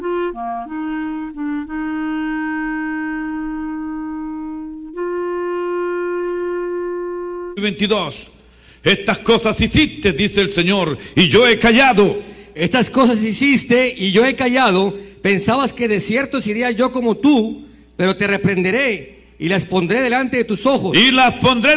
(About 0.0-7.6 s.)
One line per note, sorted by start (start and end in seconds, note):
0.00 0.33 F4
0.33 0.65 A#3
0.65 1.31 D#4
1.33 1.65 D4
1.65 4.93 D#4
4.93 7.57 F4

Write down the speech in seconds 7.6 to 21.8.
y 22. Estas cosas hiciste, dice el Señor, y yo he callado. Estas cosas hiciste y yo he callado. Pensabas que de cierto sería yo como tú, pero te reprenderé y las pondré delante de tus ojos. Y las pondré